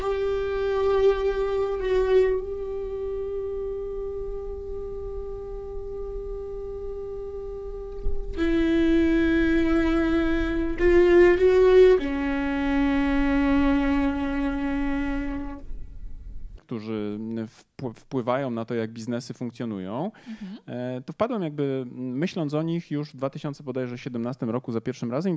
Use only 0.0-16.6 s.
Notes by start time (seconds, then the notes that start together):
0.00 G4
1.79 F#4
2.40 G4
8.37 E4
10.78 F4
11.38 F#4
11.98 C#4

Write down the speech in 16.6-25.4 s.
którzy wpł- wpływają na to, jak biznesy funkcjonują. E, To wpadłem jakby myśląc o nich już w 2017 roku za pierwszym razem i